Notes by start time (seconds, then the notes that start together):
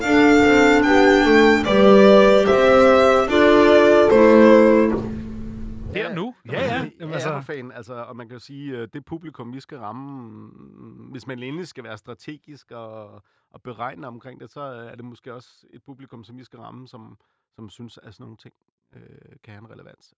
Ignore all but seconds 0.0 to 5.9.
0.00 D4 A4 F5
0.44 C4
0.82 B3 G4 G5
1.23 A3 A4
1.64 G3 G4 B4 D5
2.46 C4 C5 E5
3.27 D4 F4 A4 D5
4.09 A3 E4 C5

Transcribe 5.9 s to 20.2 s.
her nu. ja, ja. Jamen, Ja, altså, fan. Altså, og man kan jo sige, at det publikum, vi skal ramme, mm, hvis man endelig skal være strategisk og, og beregne omkring det, så er det måske også et publikum, som vi skal ramme, som, som synes, at sådan nogle ting øh, kan have en relevans.